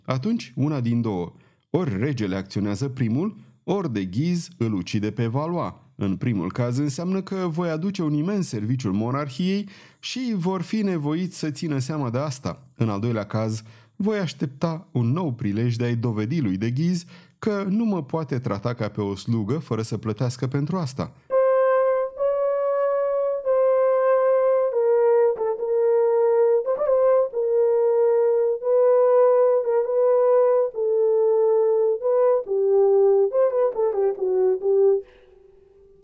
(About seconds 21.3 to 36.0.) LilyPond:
\new Staff \with { instrumentName = "horn" } { \time 4/4 \tempo 4 = 140 c''2 cis''2~ | cis''4 c''2. | ais'4. a'8 ais'2~ | ais'8 c''16 d''16 c''4 ais'2~ |
ais'4 b'2~ b'8 ais'8 | b'2 a'2~ | a'4 b'4 g'2 | c''8 b'8 a'8 g'8 fis'4 g'4 | }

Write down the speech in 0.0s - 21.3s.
Atunci, una din două. Ori regele acționează primul, ori de ghiz îl ucide pe Valois. În primul caz înseamnă că voi aduce un imens serviciul monarhiei și vor fi nevoiți să țină seama de asta. În al doilea caz, voi aștepta un nou prilej de a-i dovedi lui de ghiz că nu mă poate trata ca pe o slugă fără să plătească pentru asta.